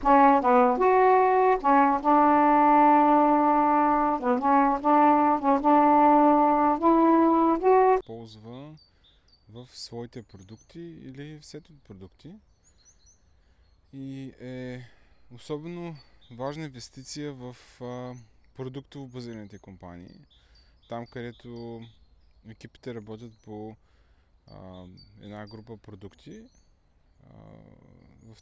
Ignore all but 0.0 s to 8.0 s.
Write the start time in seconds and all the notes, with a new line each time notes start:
0.02 C#4
0.41 B3
0.77 F#4
1.60 C#4
2.01 D4
4.20 B3
4.39 C#4
4.80 D4
5.39 C#4
5.60 D4
6.78 E4
7.58 F#4